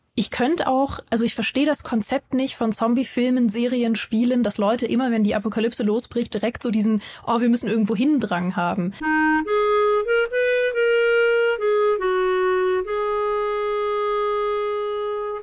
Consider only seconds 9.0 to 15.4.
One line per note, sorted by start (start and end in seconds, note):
9.00 9.43 D#4
9.44 10.05 G#4
10.05 10.26 A#4
10.30 10.73 B4
10.73 11.58 A#4
11.58 11.98 G#4
11.98 12.84 F#4
12.84 15.41 G#4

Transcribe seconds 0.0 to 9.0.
ich könnte auch, also ich verstehe das Konzept nicht von Zombie-Filmen, Serien, Spielen, dass Leute immer, wenn die Apokalypse losbricht, direkt so diesen, oh, wir müssen irgendwo hindrang haben.